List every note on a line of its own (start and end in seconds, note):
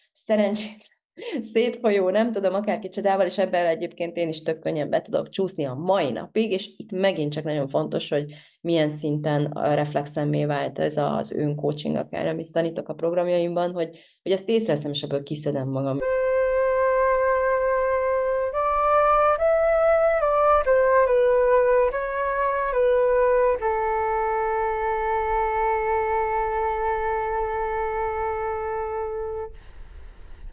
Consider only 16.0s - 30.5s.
16.00 18.52 C5
18.52 19.37 D5
19.38 20.21 E5
20.21 20.63 D5
20.65 21.06 C5
21.06 21.90 B4
21.91 22.72 C#5
22.72 23.57 B4
23.60 29.52 A4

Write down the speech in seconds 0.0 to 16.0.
szerencsét szétfolyó, nem tudom, akár kicsodával, és ebben egyébként én is tök könnyen be tudok csúszni a mai napig, és itt megint csak nagyon fontos, hogy milyen szinten reflexemmé vált ez az öncoaching, akár amit tanítok a programjaimban, hogy, hogy ezt észreveszem, és ebből kiszedem magam,